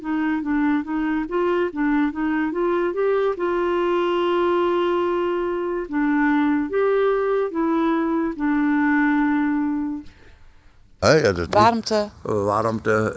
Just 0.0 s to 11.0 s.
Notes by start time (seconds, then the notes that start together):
0.00 D#4
0.42 D4
0.83 D#4
1.28 F4
1.72 D4
2.11 D#4
2.52 F4
2.93 G4
3.36 F4
5.89 D4
6.69 G4
7.50 E4
8.36 D4